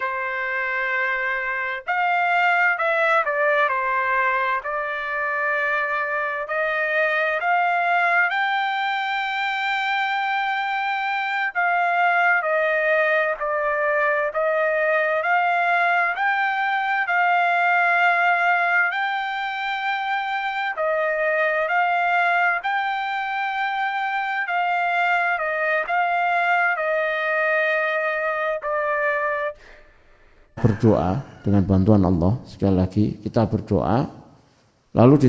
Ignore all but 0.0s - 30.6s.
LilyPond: \new Staff \with { instrumentName = "trumpet" } { \time 4/4 \tempo 4 = 65 c''2 f''4 e''8 d''8 | c''4 d''2 dis''4 | f''4 g''2.~ | g''8 f''4 dis''4 d''4 dis''8~ |
dis''8 f''4 g''4 f''4.~ | f''8 g''2 dis''4 f''8~ | f''8 g''2 f''4 dis''8 | f''4 dis''2 d''4 | }